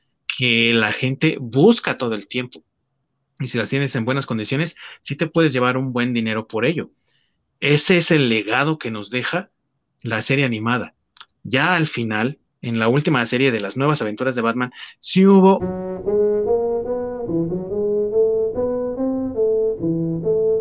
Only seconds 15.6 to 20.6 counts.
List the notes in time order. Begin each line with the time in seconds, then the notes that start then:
15.60 F#3
16.05 G#3
16.45 A#3
16.84 B3
17.27 E3
17.50 F#3
17.70 G#3
18.11 A3
18.54 B3
18.96 C4
19.35 A3
19.79 E3
20.23 A3